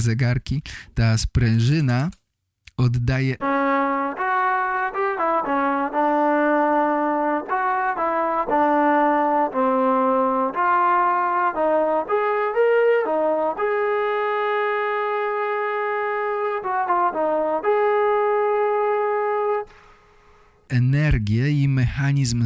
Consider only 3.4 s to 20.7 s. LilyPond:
\new Staff \with { instrumentName = "trombone" } { \time 4/4 \tempo 4 = 118 cis'4. fis'4. g'8 e'8 | cis'4 d'2. | fis'4 e'4 d'2 | c'2 f'2 |
dis'4 gis'4 ais'4 dis'4 | gis'1~ | gis'2 fis'8 f'8 dis'4 | gis'1 | }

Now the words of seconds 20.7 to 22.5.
energię i mechanizm